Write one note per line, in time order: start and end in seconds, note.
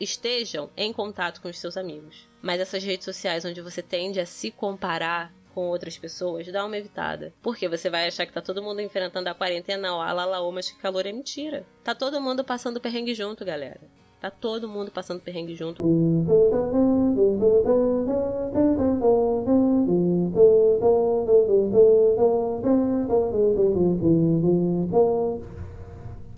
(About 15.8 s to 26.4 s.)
15.80 16.25 E3
16.28 16.50 A3
16.51 16.72 B3
16.72 17.16 C4
17.16 17.38 G3
17.40 17.62 A3
17.64 18.06 B3
18.06 18.51 C#4
18.54 18.77 D4
18.78 19.00 C4
19.00 19.45 A#3
19.45 19.86 C4
19.86 20.32 F3
20.34 20.80 A3
20.81 21.26 A#3
21.26 21.47 A3
21.47 21.70 G3
21.72 22.17 A3
22.17 22.62 A#3
22.63 23.08 C4
23.09 23.32 A#3
23.32 23.54 G#3
23.56 23.74 G3
23.74 23.97 F3
24.01 24.42 E3
24.42 24.87 F3
24.92 25.37 A#3